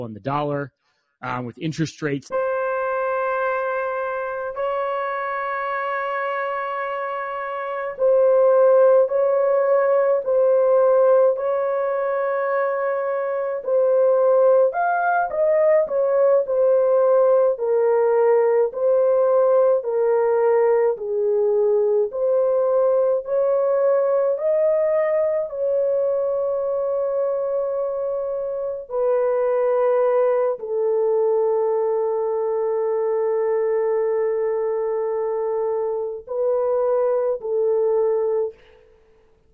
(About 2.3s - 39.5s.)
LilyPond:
\new Staff \with { instrumentName = "horn" } { \time 4/4 \tempo 4 = 53 c''2 cis''2~ | cis''4 c''4 cis''4 c''4 | cis''2 c''4 f''8 dis''8 | cis''8 c''4 ais'4 c''4 ais'8~ |
ais'8 gis'4 c''4 cis''4 dis''8~ | dis''8 cis''2. b'8~ | b'4 a'2.~ | a'2 b'4 a'4 | }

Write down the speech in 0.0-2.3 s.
in the dollar. Um, with interest rates,